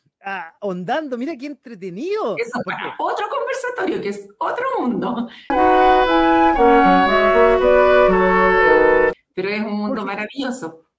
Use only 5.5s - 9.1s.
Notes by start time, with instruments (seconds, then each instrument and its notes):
5.50 bassoon D#4, clarinet F#4, oboe B4, flute F#5
6.05 bassoon E4, clarinet E4, flute G#5
6.54 bassoon A#3, clarinet C#4, oboe C#5, flute F#5
6.84 bassoon F#3
7.05 bassoon G#3, clarinet F#4, flute E5
7.33 bassoon A#3
7.59 bassoon B3, oboe B4, flute D5
8.07 bassoon F#3, oboe A4, flute C#5
8.60 bassoon D#3, flute B4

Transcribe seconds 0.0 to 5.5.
ahondando. Mira qué entretenido. Es otro conversatorio, que es otro mundo,